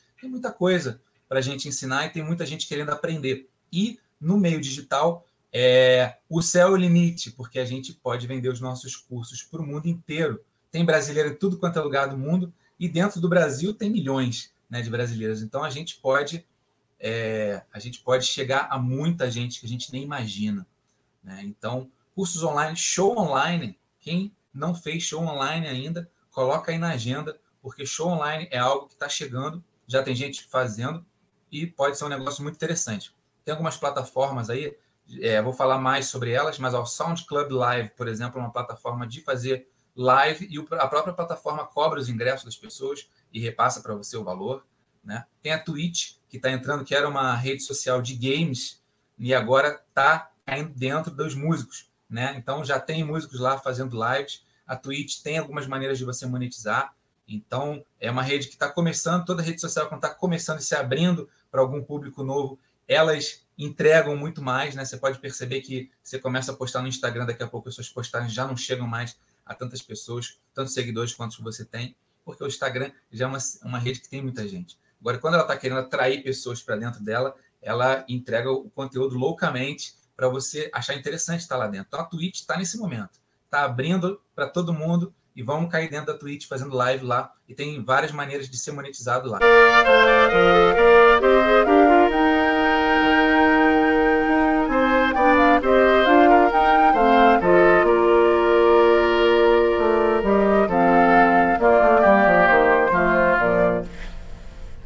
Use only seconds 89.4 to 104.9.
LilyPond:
<<
  \new Staff \with { instrumentName = "flute" } { \time 4/4 \tempo 4 = 133 f''1 | dis''4 f''4 g''2~ | g''2.~ g''8. gis''16~ | gis''8. g''8 f''8 dis''4 f''4 g''16~ |
g''8. f''4 dis''4 d''4~ d''16~ | d''1 | dis''4 f''2 d''4~ | d''4 c''2 d''4 | }
  \new Staff \with { instrumentName = "oboe" } { \time 4/4 d''4 c''8 d''8 dis''4 d''4 | c''4 ais'2.~ | ais'2.~ ais'8. c''16~ | c''8. d''4 c''4. ais'8.~ |
ais'8. c''4 a'4 ais'4~ ais'16~ | ais'1~ | ais'4 a'2 f'4 | g'2 f'2 | }
  \new Staff \with { instrumentName = "clarinet" } { \time 4/4 ais'4 c''4 ais'8 a'8 ais'4 | g'8 gis'8 g'8 f'8 dis'2~ | dis'1~ | dis'8. d'4 g'4 f'4 dis'16~ |
dis'8. c'4 f'2~ f'16~ | f'1 | g'4 c'2 ais4~ | ais2 a4 f4 | }
  \new Staff \with { instrumentName = "bassoon" } { \time 4/4 ais4 a4 f4 ais4 | c'4 d'4 dis'2 | dis2~ dis8. dis'4 c'16~ | c'8. b4 c'4 d'4 dis'16~ |
dis'8. a4 f4 ais4~ ais16~ | ais2. a4 | g4 f2 ais8 a8 | g8 f8 dis4 f4 ais,4 | }
>>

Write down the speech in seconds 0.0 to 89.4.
Tem muita coisa para a gente ensinar e tem muita gente querendo aprender. E no meio digital, é, o céu é o limite, porque a gente pode vender os nossos cursos para o mundo inteiro. Tem brasileiro em tudo quanto é lugar do mundo, e dentro do Brasil tem milhões né, de brasileiros. Então a gente pode é, a gente pode chegar a muita gente que a gente nem imagina. Né? Então, cursos online, show online. Quem não fez show online ainda, coloca aí na agenda, porque show online é algo que está chegando, já tem gente fazendo e pode ser um negócio muito interessante. Tem algumas plataformas aí, é, vou falar mais sobre elas, mas o Sound Club Live, por exemplo, é uma plataforma de fazer live e a própria plataforma cobra os ingressos das pessoas e repassa para você o valor. Né? Tem a Twitch, que está entrando, que era uma rede social de games e agora está dentro dos músicos, né? Então já tem músicos lá fazendo lives. A Twitch tem algumas maneiras de você monetizar. Então é uma rede que está começando, toda rede social quando está começando e se abrindo para algum público novo, elas entregam muito mais, né? Você pode perceber que você começa a postar no Instagram, daqui a pouco as suas postagens já não chegam mais a tantas pessoas, tantos seguidores quantos você tem, porque o Instagram já é uma, uma rede que tem muita gente. Agora, quando ela está querendo atrair pessoas para dentro dela, ela entrega o conteúdo loucamente para você achar interessante estar lá dentro. Então a Twitch está nesse momento, está abrindo para todo mundo e vamos cair dentro da Twitch fazendo live lá e tem várias maneiras de ser monetizado lá.